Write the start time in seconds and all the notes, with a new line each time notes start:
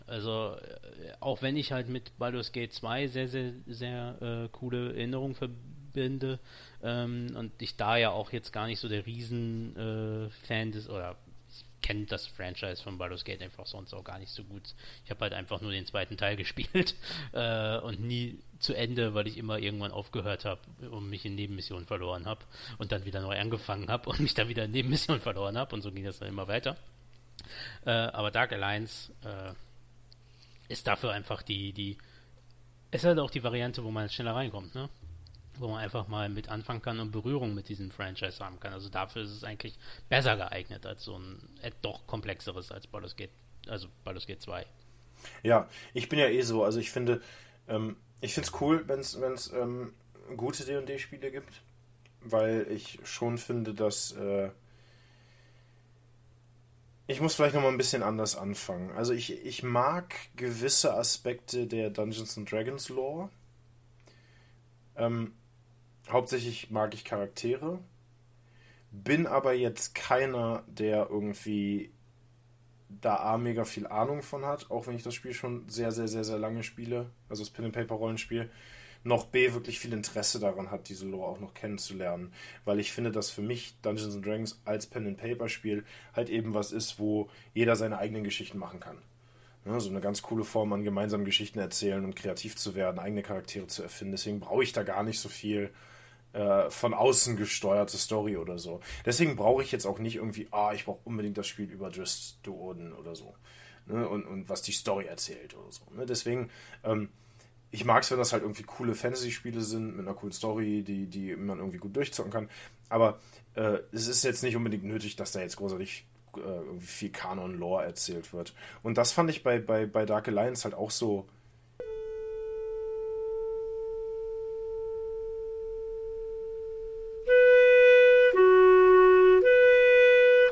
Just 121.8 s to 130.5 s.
121.80 A4
127.26 B4
128.34 F#4
129.42 B4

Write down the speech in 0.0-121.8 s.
Also, äh, auch wenn ich halt mit Baldur's Gate 2 sehr, sehr, sehr äh, coole Erinnerungen verbinde ähm, und ich da ja auch jetzt gar nicht so der Riesen-Fan äh, des, oder kennt das Franchise von Baldur's Gate einfach sonst auch gar nicht so gut. Ich habe halt einfach nur den zweiten Teil gespielt äh, und nie zu Ende, weil ich immer irgendwann aufgehört habe und mich in Nebenmissionen verloren habe und dann wieder neu angefangen habe und mich dann wieder in Nebenmissionen verloren habe und so ging das dann immer weiter. Äh, aber Dark Alliance äh, ist dafür einfach die, die, ist halt auch die Variante, wo man schneller reinkommt, ne? Wo man einfach mal mit anfangen kann und Berührung mit diesem Franchise haben kann. Also dafür ist es eigentlich besser geeignet als so ein äh, doch komplexeres als Baldur's Gate, also Baldur's Gate 2. Ja, ich bin ja eh so, also ich finde, ähm, ich finde es cool, wenn es ähm, gute D&D-Spiele gibt, weil ich schon finde, dass äh, ich muss vielleicht noch mal ein bisschen anders anfangen. Also ich, ich mag gewisse Aspekte der Dungeons and Dragons Lore. Ähm, hauptsächlich mag ich Charaktere. Bin aber jetzt keiner, der irgendwie da A mega viel Ahnung von hat, auch wenn ich das Spiel schon sehr, sehr, sehr, sehr lange spiele, also das Pen-and-Paper-Rollenspiel, noch B wirklich viel Interesse daran hat, diese Lore auch noch kennenzulernen. Weil ich finde, dass für mich Dungeons and Dragons als Pen-and-Paper-Spiel halt eben was ist, wo jeder seine eigenen Geschichten machen kann. Ja, so eine ganz coole Form an gemeinsamen Geschichten erzählen und kreativ zu werden, eigene Charaktere zu erfinden. Deswegen brauche ich da gar nicht so viel äh, von außen gesteuerte Story oder so. Deswegen brauche ich jetzt auch nicht irgendwie, ah, ich brauche unbedingt das Spiel über Just Duoden oder so. Ne? Und, und was die Story erzählt oder so. Ne? Deswegen, ähm, ich mag es, wenn das halt irgendwie coole Fantasy-Spiele sind, mit einer coolen Story, die, die man irgendwie gut durchzocken kann. Aber äh, es ist jetzt nicht unbedingt nötig, dass da jetzt großartig äh, viel Kanon-Lore erzählt wird. Und das fand ich bei, bei, bei Dark Alliance halt auch so